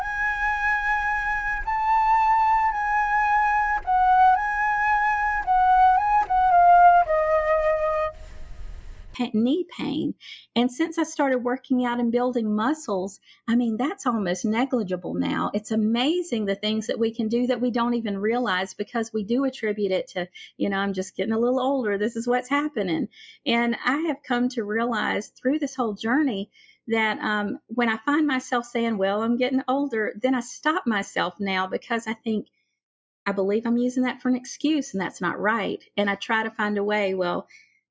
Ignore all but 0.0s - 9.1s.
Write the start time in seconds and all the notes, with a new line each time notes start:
0.00 G#5
1.65 A5
2.71 G#5
3.84 F#5
4.35 G#5
5.45 F#5
5.97 G#5
6.27 F#5
6.51 F5
7.05 D#5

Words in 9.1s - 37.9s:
knee pain. And since I started working out and building muscles, I mean, that's almost negligible now. It's amazing the things that we can do that we don't even realize because we do attribute it to, you know, I'm just getting a little older. This is what's happening. And I have come to realize through this whole journey that um, when I find myself saying, well, I'm getting older, then I stop myself now because I think, I believe I'm using that for an excuse and that's not right. And I try to find a way, well,